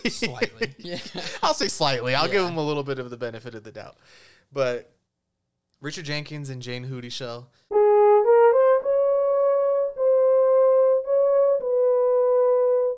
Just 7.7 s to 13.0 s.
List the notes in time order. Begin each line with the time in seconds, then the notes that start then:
7.71 G#4
8.24 A#4
8.52 C5
8.82 C#5
9.96 C5
11.04 C#5
11.60 B4